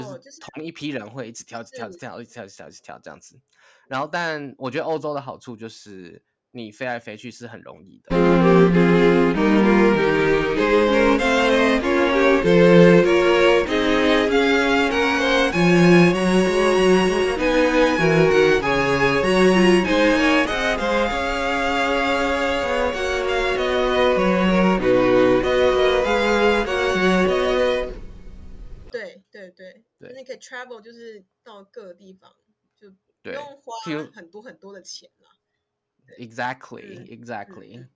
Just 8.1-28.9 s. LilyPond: <<
  \new Staff \with { instrumentName = "violin" } { \time 4/4 \tempo 4 = 97 f'8 g'8 gis'4 ais'2 | c''4 f''8 dis''8 cis''4 c''4 | cis''4 dis''4 f''4 fis''4 | gis''4 ais''2 gis''4~ |
gis''8 fis''8 gis''4 ais''4 gis''4 | fis''8 f''2.~ f''8 | fis''8 f''8 dis''4 cis''4 b'4 | dis''4 f''4 fis''4 dis''4 | }
  \new Staff \with { instrumentName = "violin" } { \time 4/4 c'4 f'4 dis'8 f'8 g'4 | gis'8 ais'8 c''4 f'8 g'8 a'4 | ais'4 gis'2 ais'8 c''8 | cis''2. b'4 |
ais'4 cis''2 c''8 cis''8 | dis''8 c''8 cis''2.~ | cis''4. b'4 ais'8 fis'4 | b'2 cis''4. b'8 | }
  \new Staff \with { instrumentName = "viola" } { \time 4/4 gis8 ais8 c'4 ais4 dis'4~ | dis'8 cis'8 c'4 cis'4 f'4~ | f'4 dis'4 cis'2 | f'4 fis'2 dis'4 |
fis'4 gis'4 fis'8 f'8 dis'4 | gis'1 | fis'2. dis'4 | fis'4 gis'4 fis'2 | }
  \new Staff \with { instrumentName = "cello" } { \time 4/4 f2 g4 dis4 | gis4 a4 ais4 f4 | ais4 c'4 cis'4 ais4 | f4 fis8 gis8 fis8 gis16 ais16 b4 |
e8 dis8 cis4 fis4 gis8 ais8 | c'8 gis8 cis'2~ cis'8 b8 | ais4 b4 fis4 b,4 | b8 ais8 gis4 ais8 fis8 b4 | }
>>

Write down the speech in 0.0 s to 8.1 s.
就是同一批人会一直跳，一直跳，一直跳，一直跳，一直跳，一直跳这样子。然后，但我觉得欧洲的好处就是你飞来飞去是很容易的。